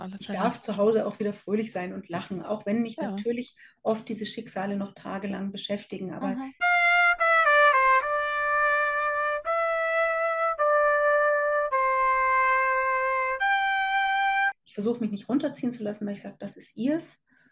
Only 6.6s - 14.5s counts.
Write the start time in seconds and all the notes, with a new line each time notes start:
6.61 F5
7.19 E5
7.45 D5
7.73 C5
8.01 D5
9.45 E5
10.58 D5
11.71 C5
13.39 G5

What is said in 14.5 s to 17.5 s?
ich versuche mich nicht runterziehen zu lassen, weil ich sage, das ist ihrs